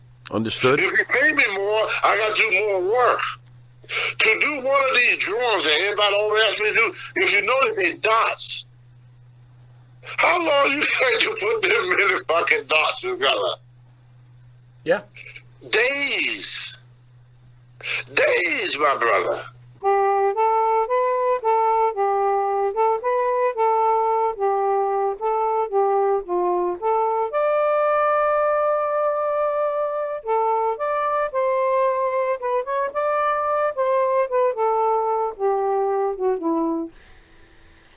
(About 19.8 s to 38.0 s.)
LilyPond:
\new Staff \with { instrumentName = "saxophone" } { \time 4/4 \tempo 4 = 112 g'4 a'4 b'4 a'4 | g'4. a'8 b'4 a'4~ | a'8 g'4. a'4 g'4 | f'4 a'4 d''2~ |
d''2.~ d''8 a'8~ | a'8 d''4 c''2 b'8 | cis''8 d''4. c''4 b'8 a'8~ | a'4 g'4. fis'8 e'4 | }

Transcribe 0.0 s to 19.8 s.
understood. If he pay me more, I got to do more work. To do one of these drawings that everybody always asks me to do, if you notice they dots. How long you think to put them many fucking dots together? Yeah. Days. Days, my brother.